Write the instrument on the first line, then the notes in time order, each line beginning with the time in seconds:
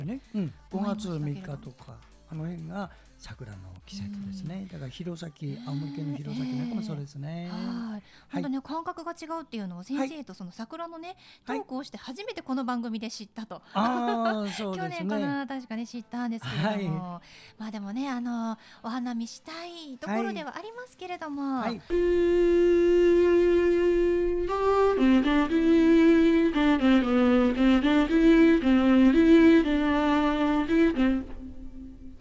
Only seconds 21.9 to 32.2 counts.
viola
21.90 F4
24.48 G4
24.97 C4
25.23 D4
25.49 E4
26.54 D4
26.79 C4
27.02 B3
27.56 C4
27.82 D4
28.09 E4
28.62 C4
29.13 E4
29.64 D4
30.68 E4
30.95 C4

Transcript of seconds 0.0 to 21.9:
ね、うん、5月3日とか あの辺が桜の季節ですね。だから弘前、青森県の弘前なんかもそうですね。はい。本当ね、感覚が違うっていうのを先生とその桜のね、トークをして初めてこの番組で知ったと。去年かな、確かに知ったんですけれども、まあでもね、あのお花見したいところではありますけれども、まあ